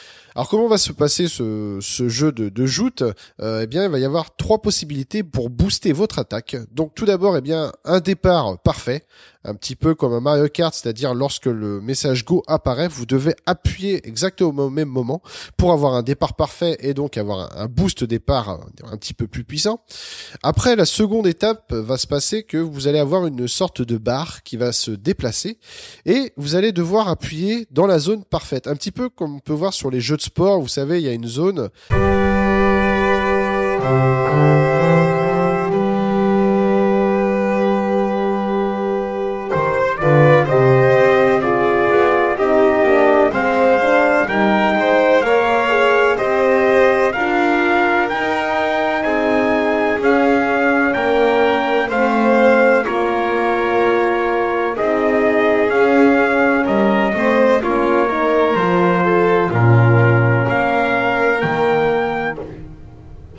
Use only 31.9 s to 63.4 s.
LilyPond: <<
  \new Staff \with { instrumentName = "trumpet" } { \time 4/4 \tempo 4 = 63 d''2 e''2 | d''1 | c''8 d''8 dis''4 d''4 dis''4 | f''4 g''4 f''4 dis''4 |
f''4 g''4 gis''4 f''4 | g''4 f''4 cis''2 | dis''4 f''4 dis''4 cis''4 | c''4 ais'4 f''4 g''4 | }
  \new Staff \with { instrumentName = "violin" } { \time 4/4 b'2 c''2 | b'1 | c''8 b'8 c''4 gis'4 g'4 | c''4 ais'8 c''8 cis''4 c''4 |
ais'2 gis'2 | ais'4 c''4 ais'2 | gis'2 ais'8 c''8 f'8 ais'8~ | ais'8 a'8 f'4 ais'2 | }
  \new Staff \with { instrumentName = "horn" } { \time 4/4 g'1~ | g'1~ | g'8 f'8 g'4 f'4 dis'8 d'8 | c'8 d'8 dis'4 ais'8 gis'8 g'4 |
f'4 dis'2 cis'4~ | cis'4 c'4 f'2 | dis'4 cis'4. c'8 cis'8 dis'8 | f'4 cis'2 ais4 | }
  \new Staff \with { instrumentName = "double bass" } { \time 4/4 g2 c8 d8 e8 f8 | g1 | dis8 d8 c8 c'4 b8 c'8 ais8 | gis4 g8 gis8 ais4 c'4 |
d'4 dis'4 c'4 cis'4 | ais4 a4 ais2 | c'4 cis'4 g8 a8 ais4 | f4 ais,4 ais4 dis4 | }
>>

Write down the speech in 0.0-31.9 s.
Alors comment va se passer ce, jeu de, de joute? Eh bien, il va y avoir trois possibilités pour booster votre attaque. Donc tout d'abord, eh bien, un départ parfait, un petit peu comme un Mario Kart, c'est-à-dire lorsque le message Go apparaît, vous devez appuyer exactement au même moment pour avoir un départ parfait et donc avoir un, boost départ un petit peu plus puissant. Après, la seconde étape va se passer que vous allez avoir une sorte de barre qui va se déplacer et vous allez devoir appuyer dans la zone parfaite. Un petit peu comme on peut voir sur les jeux de sport, vous savez, il y a une zone,